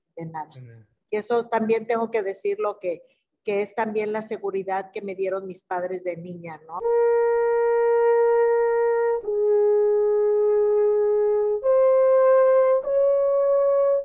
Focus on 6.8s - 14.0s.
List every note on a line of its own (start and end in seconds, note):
6.80 9.20 A#4
9.23 11.62 G#4
11.62 12.82 C5
12.83 14.03 C#5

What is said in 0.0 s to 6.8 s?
nada. Y eso también tengo que decirlo que, que es también la seguridad que me dieron mis padres de niña, ¿no?